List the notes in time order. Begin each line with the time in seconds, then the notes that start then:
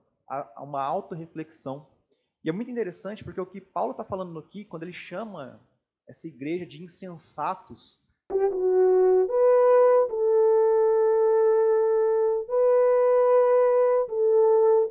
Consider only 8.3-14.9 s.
8.30 G4
8.51 F#4
9.28 B4
10.09 A4
12.48 B4
14.08 A4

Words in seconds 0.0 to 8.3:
a uma autorreflexão. E é muito interessante porque o que Paulo está falando aqui, quando ele chama essa igreja de insensatos,